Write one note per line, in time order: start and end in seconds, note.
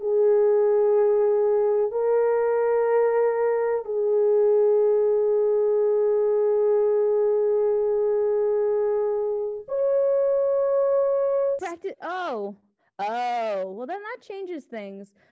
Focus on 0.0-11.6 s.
0.00 1.91 G#4
1.91 3.84 A#4
3.84 9.65 G#4
9.68 11.59 C#5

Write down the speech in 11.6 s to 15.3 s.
Practice. Oh, oh, well, then that changes things.